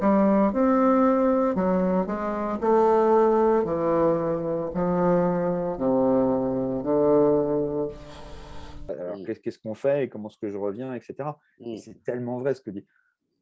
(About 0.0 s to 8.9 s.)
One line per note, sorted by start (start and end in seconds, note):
0.00 0.53 G3
0.53 1.55 C4
1.55 2.06 F#3
2.06 2.58 G#3
2.60 3.64 A3
3.64 4.69 E3
4.74 5.77 F3
5.77 6.82 C3
6.83 7.88 D3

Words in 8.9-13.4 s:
Alors, qu'est-ce qu'on fait, et comment est-ce que je reviens, etc. Et c'est tellement vrai ce que dit.